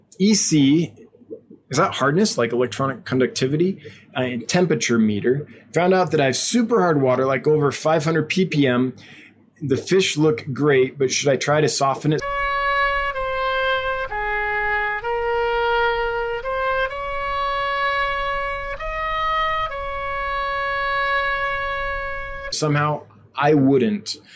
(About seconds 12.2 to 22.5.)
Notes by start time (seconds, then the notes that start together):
12.20 C#5
13.14 C5
14.09 G#4
15.02 A#4
16.43 C5
16.89 C#5
18.78 D#5
19.69 C#5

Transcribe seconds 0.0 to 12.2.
EC is that hardness, like electronic conductivity uh, and temperature meter. Found out that I have super hard water, like over 500 ppm. The fish look great, but should I try to soften it